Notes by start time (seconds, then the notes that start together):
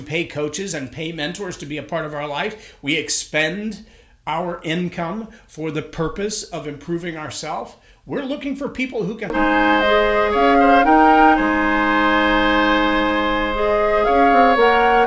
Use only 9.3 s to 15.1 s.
9.30 G#3 D#4 C5 G#5
9.80 G#4 D#5
10.31 C#4 C#5 F5
10.59 C5
10.82 D#4 A#4 G5
11.35 G#3 C5 G#5
13.54 G#4 D#5
14.04 C#4 C#5 F5
14.32 C4
14.56 A#3 A#4 F#5